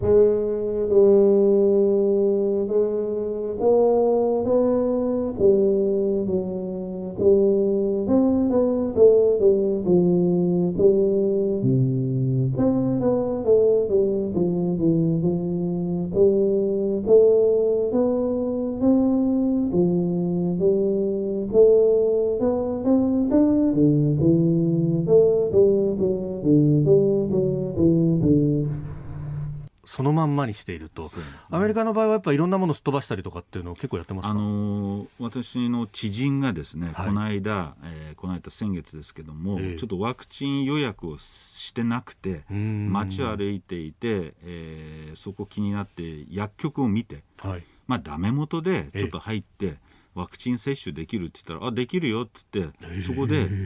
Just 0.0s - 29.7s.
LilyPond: \new Staff \with { instrumentName = "tuba" } { \time 4/4 \tempo 4 = 67 gis4 g2 gis4 | ais4 b4 g4 fis4 | g4 c'8 b8 a8 g8 f4 | g4 c4 c'8 b8 a8 g8 |
f8 e8 f4 g4 a4 | b4 c'4 f4 g4 | a4 b8 c'8 d'8 d8 e4 | a8 g8 fis8 d8 g8 fis8 e8 d8 | }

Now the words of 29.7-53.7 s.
そのまんまにしていると、ね、アメリカの場合はやっぱりいろんなものをすっ飛ばしたりとかっていうのを結構やってますあのー、私の知人がですね、はい、この間、えー、この間先月ですけども、えー、ちょっとワクチン予約をしてなくて、街を歩いていて、えー、そこ気になって薬局を見て、はい、まあダメ元でちょっと入って、えーワクチン接種できるって言ったら、あ、できるよって言って、そこで